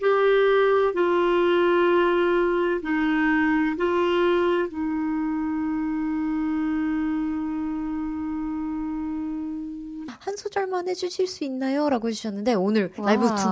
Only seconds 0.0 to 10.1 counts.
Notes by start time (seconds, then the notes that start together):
0.00 G4
0.93 F4
2.82 D#4
3.76 F4
4.68 D#4